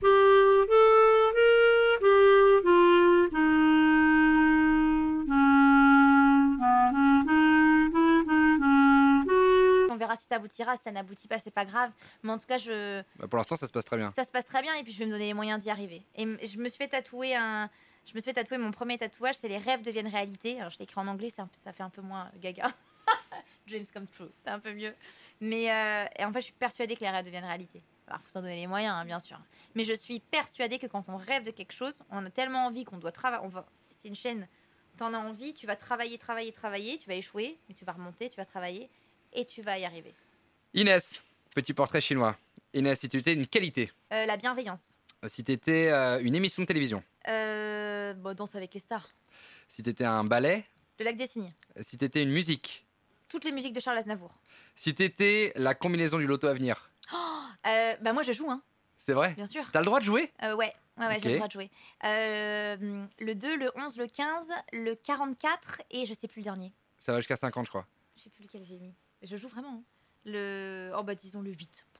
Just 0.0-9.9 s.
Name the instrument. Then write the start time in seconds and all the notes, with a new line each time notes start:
clarinet
0.02 G4
0.67 A4
1.33 A#4
2.00 G4
2.62 F4
3.31 D#4
5.26 C#4
6.58 B3
6.91 C#4
7.24 D#4
7.90 E4
8.24 D#4
8.58 C#4
9.25 F#4